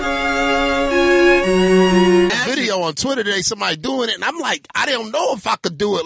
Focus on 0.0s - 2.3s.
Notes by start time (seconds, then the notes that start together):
0.00 C#4 G#4 C#5 F5
0.90 F4 G#5
1.42 F#3 F#4 A#5
1.90 F4